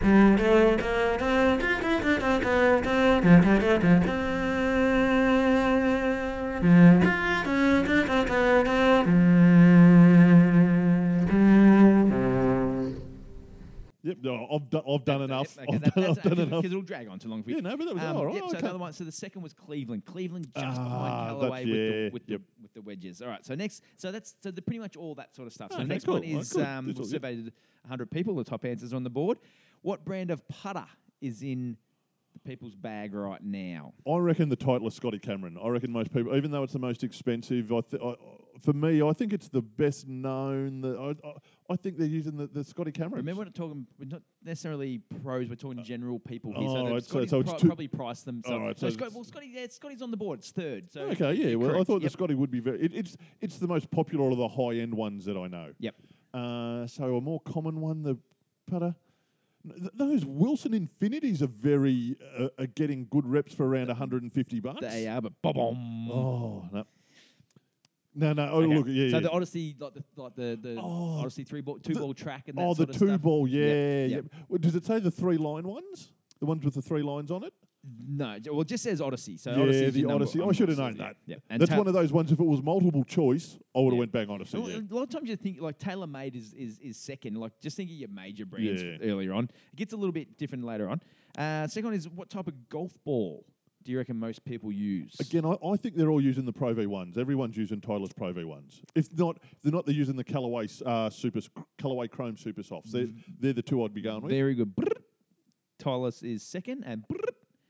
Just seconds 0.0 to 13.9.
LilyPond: \new Staff \with { instrumentName = "cello" } { \time 4/4 \tempo 4 = 149 g4 a4 ais4 c'4 | f'8 e'8 d'8 c'8 b4 c'4 | f8 g8 a8 f8 c'2~ | c'1~ |
c'8 f4 f'4 cis'4 d'8 | c'8 b4 c'4 f4.~ | f1 | g2 c2 | }